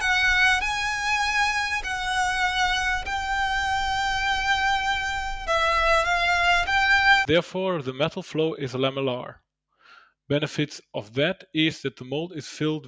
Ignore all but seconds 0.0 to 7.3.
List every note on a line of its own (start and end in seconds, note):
0.00 0.60 F#5
0.60 1.82 G#5
1.83 3.05 F#5
3.05 5.46 G5
5.46 6.05 E5
6.05 6.65 F5
6.66 7.25 G5